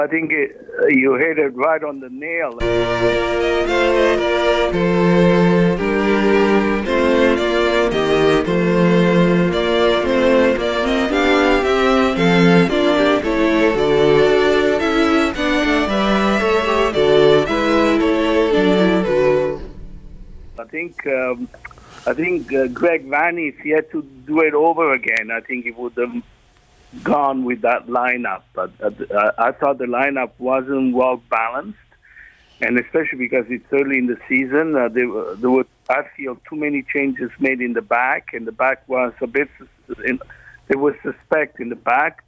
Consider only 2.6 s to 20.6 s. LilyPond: <<
  \new Staff \with { instrumentName = "violin" } { \time 4/4 \tempo 4 = 113 d''4. dis''8 f''8 dis''8 d''4 | c''2 ais'2 | c''4 d''4 dis''4 c''4~ | c''4 d''4 c''4 d''8 dis''8 |
f''4 e''4 f''4 d''4 | cis''4 d''2 e''4 | fis''4 e''2 d''4 | e''4 cis''4 d''4 b'4 | }
  \new Staff \with { instrumentName = "violin" } { \time 4/4 ais'2 c''4 ais'4 | a'2 g'2 | f'2 g'4 f'4~ | f'1 |
g'2 a'4 f'8 g'8 | a'1 | d''2 cis''4 a'4 | b'4 a'2. | }
  \new Staff \with { instrumentName = "viola" } { \time 4/4 f'1~ | f'2 d'2 | c'4 ais2 a4~ | a4 ais4 c'4 ais8 c'8 |
d'4 c'2 d'4 | e'4 fis'2 e'4 | d'4 b'4 a'8 g'8 fis'4 | e'2 d'8 e'8 fis'4 | }
  \new Staff \with { instrumentName = "cello" } { \time 4/4 ais,4 ais4 a4 ais4 | f2 g2 | a4 ais4 dis4 f4~ | f4 ais4 a4 ais4 |
b4 c'4 f4 ais4 | a4 d4 d'4 cis'4 | b8 a8 g4 a4 d4 | gis4 a4 fis4 d4 | }
>>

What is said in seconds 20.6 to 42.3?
I think. Um, I think uh, Greg Vanney, if he had to do it over again, I think he would have gone with that lineup. But uh, I thought the lineup wasn't well balanced, and especially because it's early in the season, uh, there, there were I feel too many changes made in the back, and the back was a bit. In, they were suspect in the back.